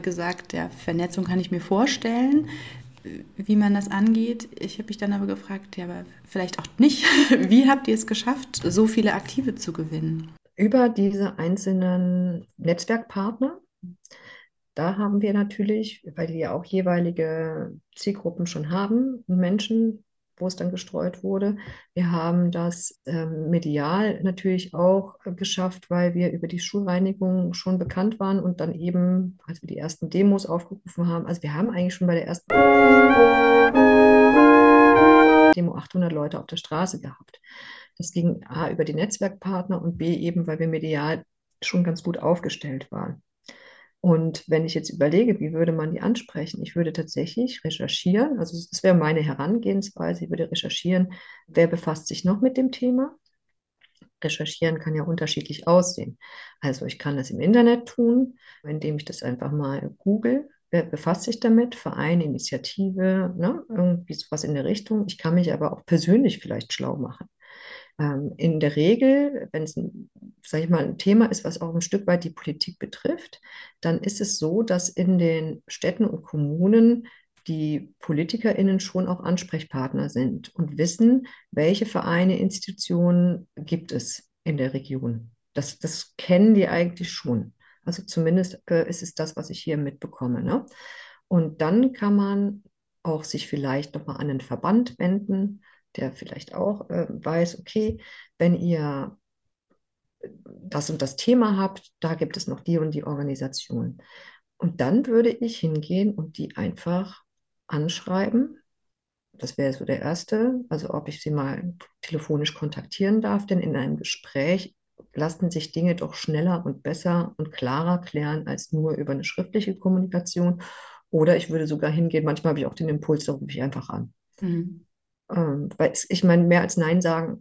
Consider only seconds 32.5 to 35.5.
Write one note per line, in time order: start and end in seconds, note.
32.50 33.73 C#4
32.50 32.82 C#4
32.50 33.11 G#4
32.50 33.09 F5
32.82 33.13 C4
33.09 33.73 A#3
33.09 33.72 A#4
33.09 33.70 G5
33.73 34.33 C4
33.73 34.33 D#4
33.73 34.32 G#4
33.73 34.95 G#5
34.32 34.93 D4
34.32 35.26 F4
34.32 35.53 A#4
34.95 35.53 D#4
34.95 35.53 G5
35.26 35.53 D#4